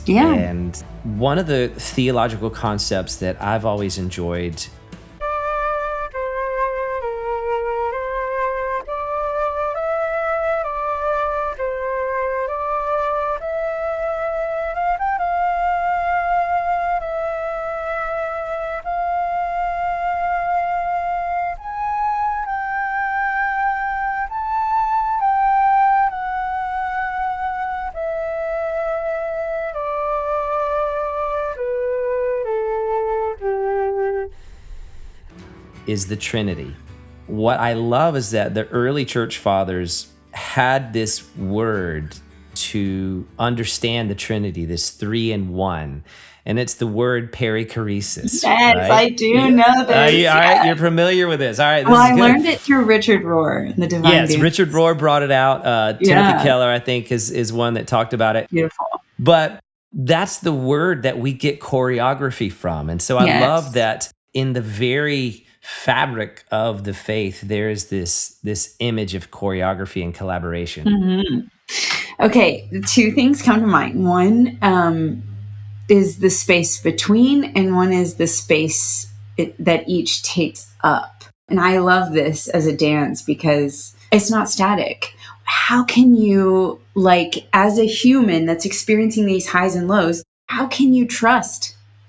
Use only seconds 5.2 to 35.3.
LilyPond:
\new Staff \with { instrumentName = "flute" } { \time 4/4 \tempo 4 = 66 d''4 c''4 ais'4 c''4 | d''4 e''4 d''4 c''4 | d''4 e''4. f''16 g''16 f''4~ | f''4 e''2 f''4~ |
f''2 gis''4 g''4~ | g''4 a''4 g''4 fis''4~ | fis''4 e''2 d''4~ | d''4 b'4 a'4 g'4 | }